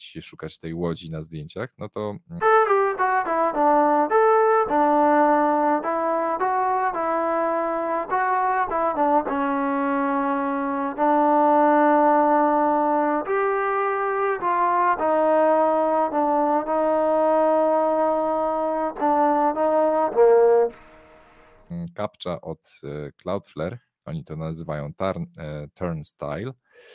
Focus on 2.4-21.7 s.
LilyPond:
\new Staff \with { instrumentName = "trombone" } { \time 4/4 \tempo 4 = 105 a'8 g'8 fis'8 e'8 d'4 a'4 | d'2 e'4 fis'4 | e'2 fis'4 e'8 d'8 | cis'2. d'4~ |
d'2. g'4~ | g'4 f'4 dis'2 | d'4 dis'2.~ | dis'4 d'4 dis'4 ais4 | }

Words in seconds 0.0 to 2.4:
ci się szukać tej łodzi na zdjęciach, no to